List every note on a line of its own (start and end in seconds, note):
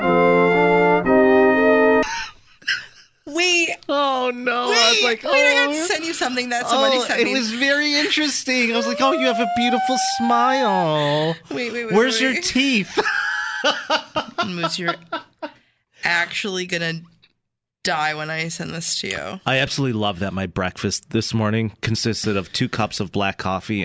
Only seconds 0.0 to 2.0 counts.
0.00 1.04 F3
0.00 0.51 C4
0.00 1.04 A4
0.00 1.02 F5
0.53 1.04 D4
1.04 2.03 C4
1.04 2.03 D#4
1.04 1.54 G4
1.04 2.03 D#5
1.54 2.03 A4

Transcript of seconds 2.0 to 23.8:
Wait, oh no! I was wait, like, wait! I oh. got to send you something that somebody Oh, sent me. it was very interesting. I was like, "Oh, you have a beautiful smile. Wait, wait, wait. Where's wait, your teeth?" Moose, you're actually gonna die when I send this to you. I absolutely love that my breakfast this morning consisted of two cups of black coffee